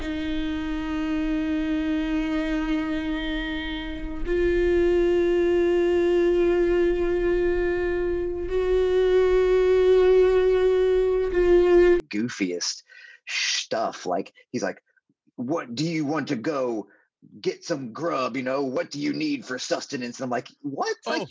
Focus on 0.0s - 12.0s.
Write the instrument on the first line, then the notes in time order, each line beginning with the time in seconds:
viola
0.00 D#4
4.25 F4
8.48 F#4
11.31 F4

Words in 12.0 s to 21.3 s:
goofiest stuff. Like, he's like, what do you want to go get some grub, you know, what do you need for sustenance? And I'm like, what? Oh, like,